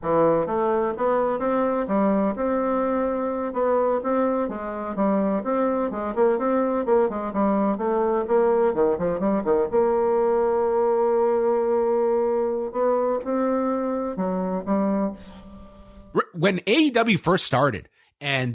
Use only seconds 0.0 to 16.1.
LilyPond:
\new Staff \with { instrumentName = "bassoon" } { \time 4/4 \tempo 4 = 127 e4 a4 b4 c'4 | g4 c'2~ c'8 b8~ | b8 c'4 gis4 g4 c'8~ | c'8 gis8 ais8 c'4 ais8 gis8 g8~ |
g8 a4 ais4 dis8 f8 g8 | dis8 ais2.~ ais8~ | ais2. b4 | c'2 fis4 g4 | }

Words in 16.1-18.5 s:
when AEW first started and